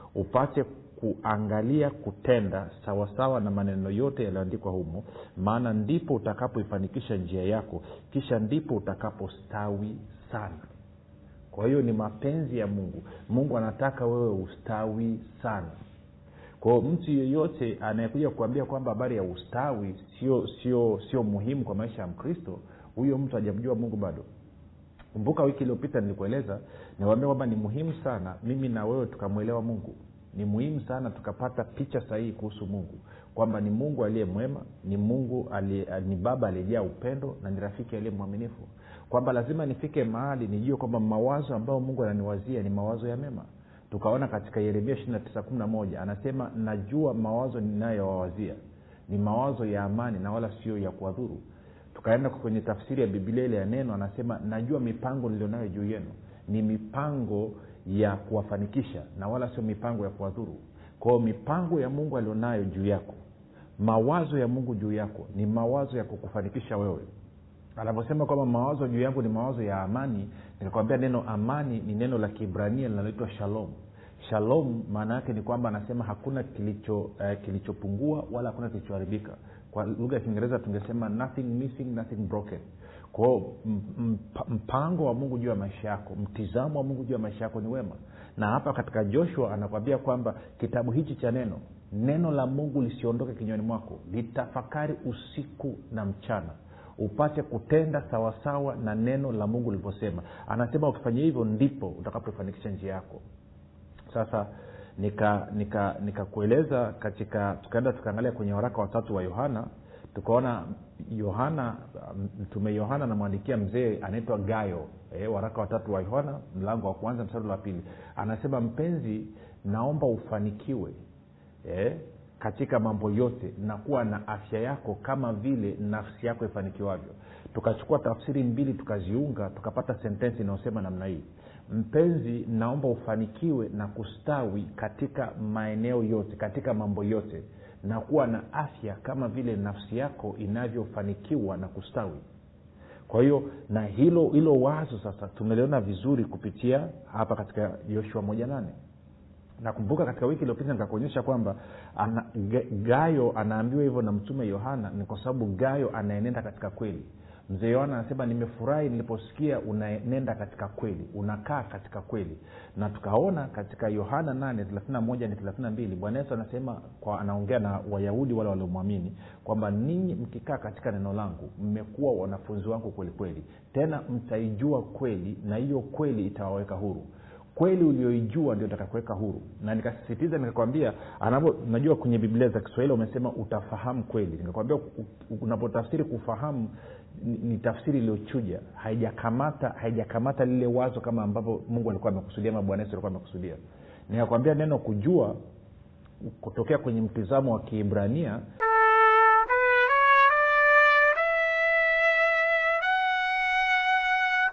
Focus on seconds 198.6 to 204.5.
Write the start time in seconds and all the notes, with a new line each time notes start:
198.60 A4
199.48 B4
199.88 C#5
200.29 D5
201.15 E5
202.81 F#5